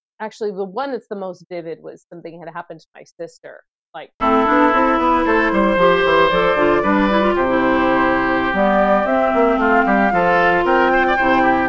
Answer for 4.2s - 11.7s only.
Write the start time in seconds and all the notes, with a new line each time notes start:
4.20 A3 C4 E4 A4
4.46 B3 D4
4.72 C4 E4
4.98 B3 B4
5.25 A3 A4 C5
5.52 G3 C5
5.76 F3 G4
6.04 E3
6.29 F3 A4 D5
6.55 D3 F4
6.82 G3 D4 B4
7.09 E4
7.21 F4
7.34 C3 G4 C5
7.47 E4
8.52 G3 B3 D5
9.04 C4 E5
9.33 A#3
9.56 A3 F4 F5
9.85 G3 G4
10.10 F3 F4 A4
10.63 C4 A#4 G5
10.93 C5
11.07 D5
11.16 C3 E4 C5
11.42 G4